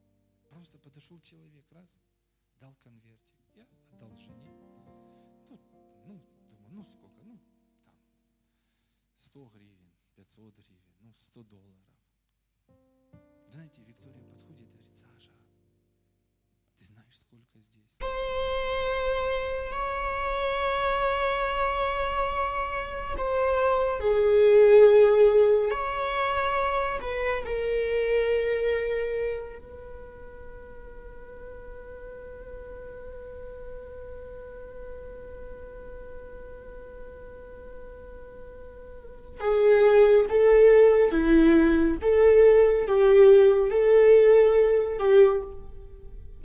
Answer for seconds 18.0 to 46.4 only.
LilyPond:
\new Staff \with { instrumentName = "viola" } { \time 4/4 \tempo 4 = 70 c''2 cis''2~ | cis''2 c''4 gis'4~ | gis'4 cis''4. b'8 ais'4~ | ais'4. b'2~ b'8~ |
b'1~ | b'1~ | b'4 gis'4 a'4 e'4 | a'4 g'4 a'4. g'8 | }